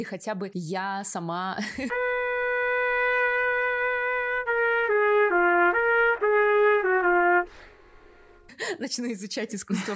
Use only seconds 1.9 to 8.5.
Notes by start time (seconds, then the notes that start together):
1.90 B4
4.46 A#4
4.89 G#4
5.30 F4
5.73 A#4
6.21 G#4
6.83 F#4
7.03 F4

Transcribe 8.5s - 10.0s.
начну изучать искусство